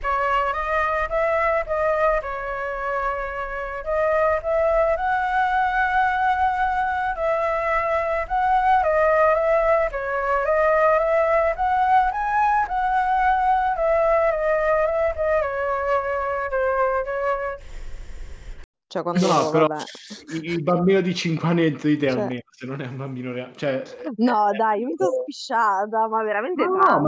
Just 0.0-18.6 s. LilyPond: \new Staff \with { instrumentName = "flute" } { \time 4/4 \tempo 4 = 109 cis''4 dis''4 e''4 dis''4 | cis''2. dis''4 | e''4 fis''2.~ | fis''4 e''2 fis''4 |
dis''4 e''4 cis''4 dis''4 | e''4 fis''4 gis''4 fis''4~ | fis''4 e''4 dis''4 e''8 dis''8 | cis''2 c''4 cis''4 | }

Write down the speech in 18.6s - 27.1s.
Cioè, quando no, però il bambino di 5 anni dentro di te cioè... almeno, se non è un bambino reale. Cioè... No, dai, mi sono spisciata, ma veramente no, tanto.